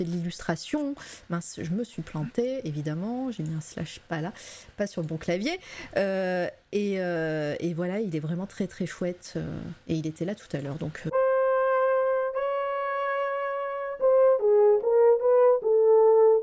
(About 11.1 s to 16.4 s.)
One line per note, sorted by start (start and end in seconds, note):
11.11 12.34 C5
12.34 13.98 C#5
14.00 14.39 C5
14.39 14.80 G#4
14.82 15.19 A#4
15.19 15.61 B4
15.62 16.42 A4